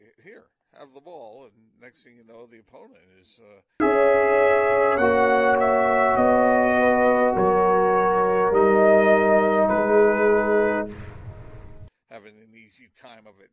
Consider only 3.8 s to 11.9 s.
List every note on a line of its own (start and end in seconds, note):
3.80 4.97 C#4
3.80 4.98 G#4
3.80 6.77 C#5
3.80 4.97 E5
4.97 6.15 A#3
4.97 8.53 F#4
4.97 5.56 F#5
5.59 6.16 E5
6.16 7.34 B3
6.16 7.34 D#5
6.79 7.33 B4
7.33 8.50 F#3
7.33 9.69 A#4
7.33 8.54 C#5
8.50 9.68 G3
8.50 10.88 D#4
8.50 9.68 D#5
9.68 10.88 G#3
9.68 10.88 G#4
9.68 10.86 B4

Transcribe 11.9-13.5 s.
having an easy time of it.